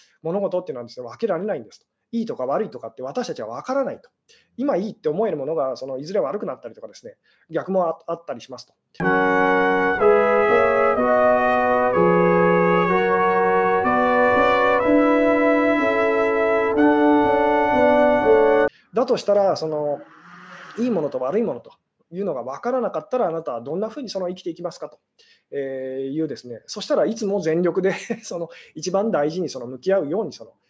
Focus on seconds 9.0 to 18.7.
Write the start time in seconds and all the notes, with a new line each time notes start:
9.00 F#3 C#4 A#4 F#5
9.98 G#3 G#4 B4 E5
10.47 A#3 C#5
10.94 B3 F#4 D#5
11.45 B4
11.92 F3 G#4 C#5
12.88 F#3 F#4 A#4
13.83 B3 B4 D5
14.35 C#4
14.79 D4 E4 E5
15.78 C#4 A4
16.74 D4 F#5
17.24 C#4
17.73 B3 D5
18.21 A3 C#5